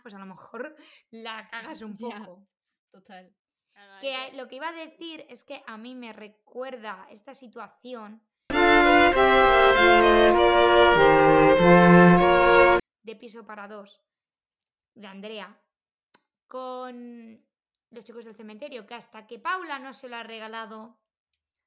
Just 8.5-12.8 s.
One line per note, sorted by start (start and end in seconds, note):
8.50 9.11 D4
8.50 9.13 F4
8.50 8.84 A4
8.50 9.14 F5
8.85 9.11 B4
9.11 9.44 C4
9.11 9.74 G4
9.11 10.33 C5
9.11 9.75 E5
9.44 9.75 A#3
9.75 10.34 A3
9.75 10.94 F4
9.75 10.01 F5
10.01 10.32 D#5
10.33 10.95 A#3
10.33 11.55 A#4
10.33 10.98 D5
10.94 11.56 D#3
10.94 11.55 G4
10.94 12.16 C5
11.57 12.20 F3
11.57 12.80 F4
11.57 12.19 A4
12.16 12.80 A#3
12.16 12.80 A#4
12.16 12.78 C#5